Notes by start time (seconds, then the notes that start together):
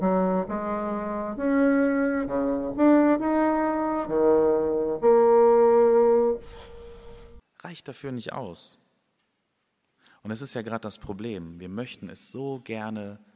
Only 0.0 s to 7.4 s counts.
0.00 F#3
0.48 G#3
1.36 C#4
2.26 C#3
2.76 D4
3.19 D#4
4.08 D#3
5.01 A#3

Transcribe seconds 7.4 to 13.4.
reicht dafür nicht aus. Und es ist ja gerade das Problem. Wir möchten es so gerne